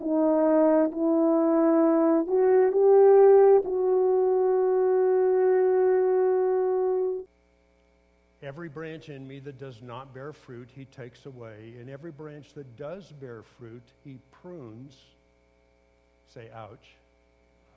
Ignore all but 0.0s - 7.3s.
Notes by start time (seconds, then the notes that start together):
0.00 D#4
0.91 E4
2.27 F#4
2.71 G4
3.64 F#4